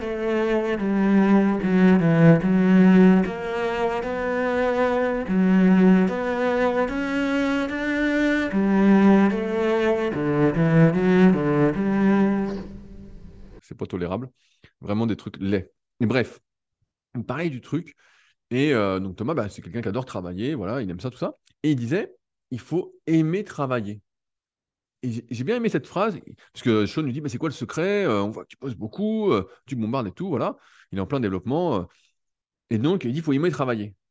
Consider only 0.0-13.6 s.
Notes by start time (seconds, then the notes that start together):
0.00 A3
0.78 G3
1.63 F#3
1.99 E3
2.43 F#3
3.25 A#3
4.03 B3
5.28 F#3
6.08 B3
6.88 C#4
7.69 D4
8.51 G3
9.30 A3
10.14 D3
10.54 E3
10.93 F#3
11.33 D3
11.75 G3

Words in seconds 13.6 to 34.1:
C'est pas tolérable. Vraiment des trucs laids. Et bref, pareil du truc. Et euh, donc Thomas, bah, c'est quelqu'un qui adore travailler, voilà, il aime ça, tout ça. Et il disait, il faut aimer travailler. Et j'ai bien aimé cette phrase, parce que Sean lui dit, bah, c'est quoi le secret euh, On voit que tu poses beaucoup, euh, tu bombardes et tout, voilà. Il est en plein développement. et donc, il dit, il faut aimer travailler.